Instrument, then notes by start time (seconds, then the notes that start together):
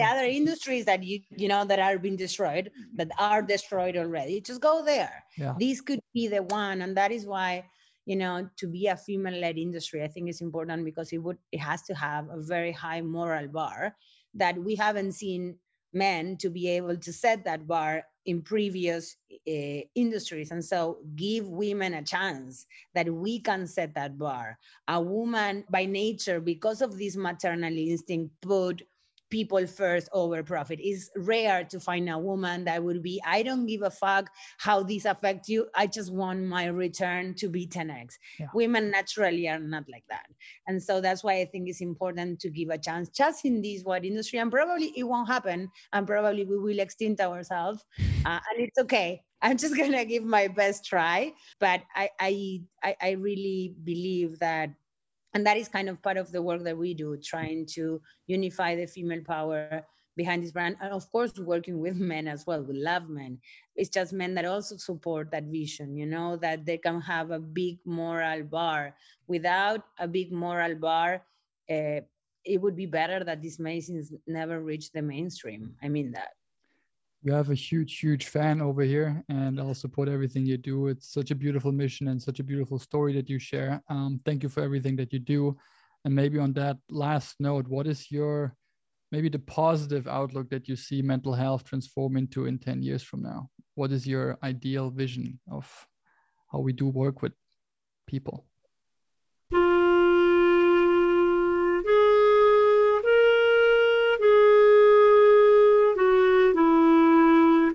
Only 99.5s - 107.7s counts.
clarinet
99.52 F4
101.84 G#4
103.02 A#4
104.19 G#4
105.95 F#4
106.54 E4